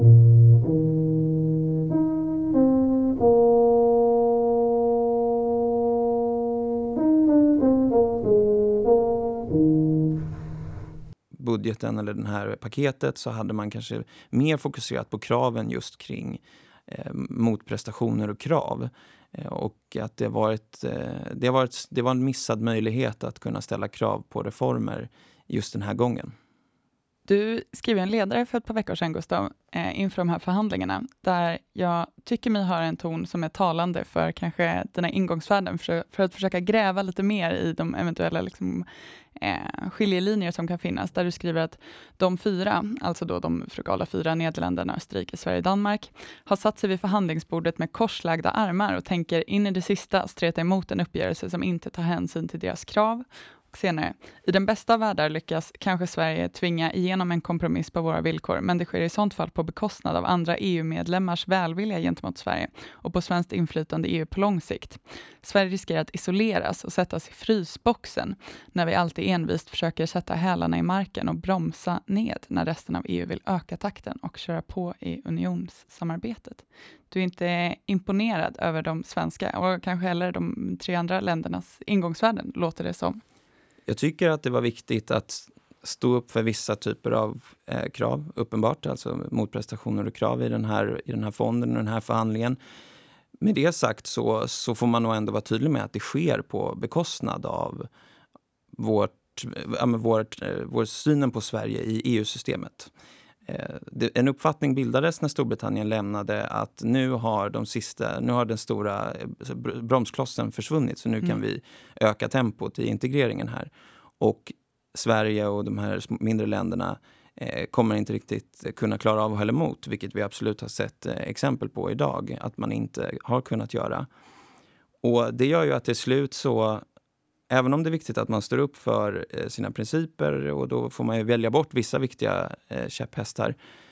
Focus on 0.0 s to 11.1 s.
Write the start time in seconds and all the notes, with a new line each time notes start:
0.00 A#2
0.64 D#3
1.90 D#4
2.53 C4
3.20 A#3
6.96 D#4
7.27 D4
7.60 C4
7.91 A#3
8.24 G#3
8.84 A#3
9.50 D#3